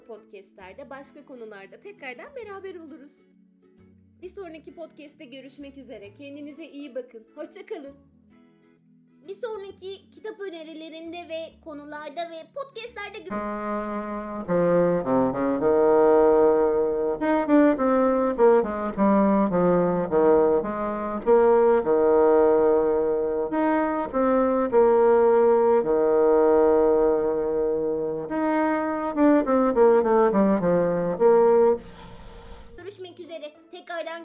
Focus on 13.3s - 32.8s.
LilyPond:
\new Staff \with { instrumentName = "bassoon" } { \time 4/4 \tempo 4 = 104 gis2 f4 c8 cis8 | dis2~ dis8. dis'8 d'8 c'16~ | c'8. ais8 gis8 g4 f4 dis16~ | dis8. gis4 ais4 dis4~ dis16~ |
dis4.~ dis16 dis'4 c'4 ais16~ | ais4.~ ais16 dis2~ dis16~ | dis2 dis'4. d'8 | c'8 ais8 a8 g8 f4 ais4 | }